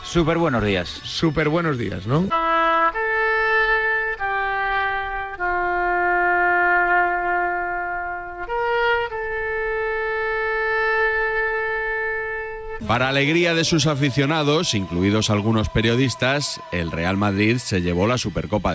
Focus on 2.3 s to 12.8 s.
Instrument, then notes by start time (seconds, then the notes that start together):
oboe
2.30 E4
2.93 A4
4.18 G4
5.38 F4
8.47 A#4
9.10 A4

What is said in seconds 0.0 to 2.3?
Súper buenos días. Súper buenos días, ¿no?